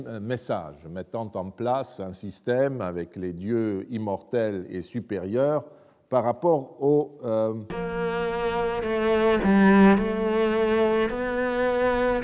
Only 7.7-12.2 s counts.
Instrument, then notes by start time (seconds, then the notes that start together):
cello
7.70 A#3
8.82 A3
9.43 G3
9.97 A3
11.10 B3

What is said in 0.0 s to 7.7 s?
message, mettant en place un système avec les dieux immortels et supérieurs par rapport aux euh,